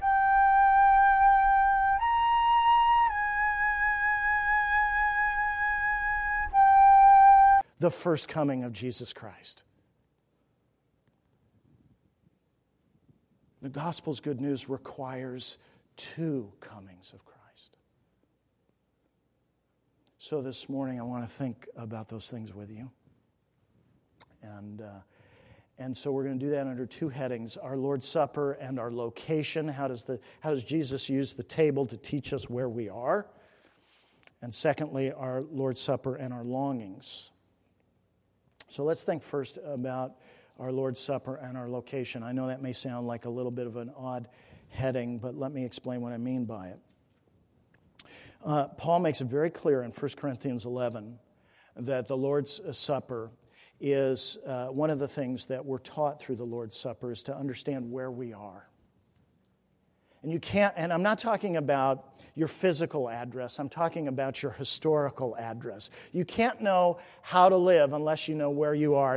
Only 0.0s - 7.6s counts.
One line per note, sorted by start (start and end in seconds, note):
0.00 1.98 G5
1.98 3.09 A#5
3.09 6.48 G#5
6.51 7.61 G5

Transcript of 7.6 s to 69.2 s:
the first coming of Jesus Christ. The gospel's good news requires two comings of Christ. So this morning, I want to think about those things with you. And. Uh, and so we're going to do that under two headings our Lord's Supper and our location. How does, the, how does Jesus use the table to teach us where we are? And secondly, our Lord's Supper and our longings. So let's think first about our Lord's Supper and our location. I know that may sound like a little bit of an odd heading, but let me explain what I mean by it. Uh, Paul makes it very clear in 1 Corinthians 11 that the Lord's Supper is uh, one of the things that we're taught through the Lord's Supper is to understand where we are. And you can't, and I'm not talking about your physical address, I'm talking about your historical address. You can't know how to live unless you know where you are.